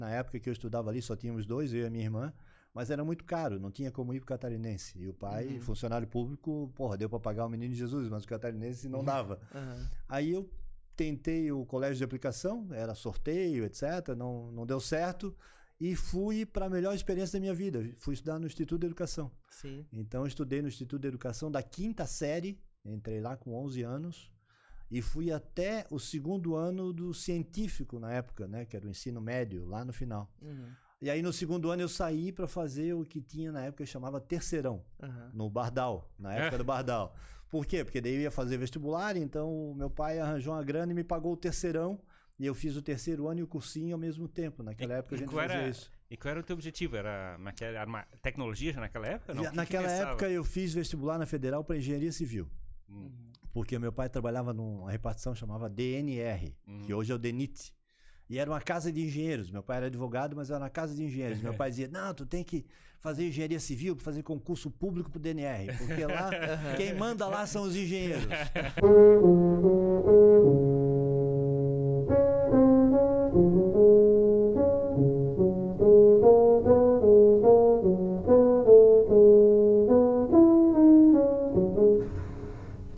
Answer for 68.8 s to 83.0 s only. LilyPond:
\new Staff \with { instrumentName = "tuba" } { \time 4/4 \tempo 4 = 146 gis4 f4 fis4 gis4 | cis1 | cis'4 c'4 cis'4 f8 fis8 | gis2 cis'4 cis4 |
fis4 gis4 ais4 b4 | gis4 ais4 fis4 b4 | a4 gis2 b4 | e'4 dis'4 cis'4 fis8 gis8 | }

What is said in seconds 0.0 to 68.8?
Na época que eu estudava ali só tínhamos dois, eu e a minha irmã, mas era muito caro, não tinha como ir pro catarinense. E o pai, Uhum. funcionário público, porra, deu para pagar o menino Jesus, mas o catarinense não dava. Aham. Aí eu tentei o colégio de aplicação, era sorteio, etc, não não deu certo e fui para a melhor experiência da minha vida. Fui estudar no Instituto de Educação. Sim. Então, estudei no Instituto de Educação da quinta série, entrei lá com 11 anos, e fui até o segundo ano do científico na época, né? Que era o ensino médio, lá no final. Uhum. E aí, no segundo ano, eu saí para fazer o que tinha na época chamava terceirão, Aham. no Bardal, na época do Bardal. Por quê? Porque daí eu ia fazer vestibular, então meu pai arranjou uma grana e me pagou o terceirão. E eu fiz o terceiro ano e o cursinho ao mesmo tempo. Naquela E- época a e gente qual fazia era- isso. E qual era o teu objetivo? Era, naquela- era uma tecnologia já naquela época? Não? O que que Naquela época eu fiz vestibular na Federal para Engenharia Civil. Hum. Porque meu pai trabalhava numa repartição chamava DNR, Hum. que hoje é o DENIT. E era uma casa de engenheiros. Meu pai era advogado, mas era uma casa de engenheiros. Meu pai dizia: Não, tu tem que fazer engenharia civil para fazer concurso público pro DNR. Porque lá, quem manda lá são os engenheiros.